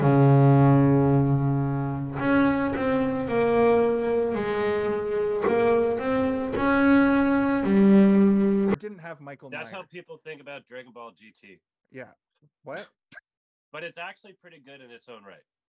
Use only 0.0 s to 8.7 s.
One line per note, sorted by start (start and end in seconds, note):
0.00 2.18 C#3
2.19 2.73 C#4
2.75 3.28 C4
3.28 4.34 A#3
4.34 5.43 G#3
5.47 5.99 A#3
5.99 6.53 C4
6.56 7.63 C#4
7.63 8.72 G3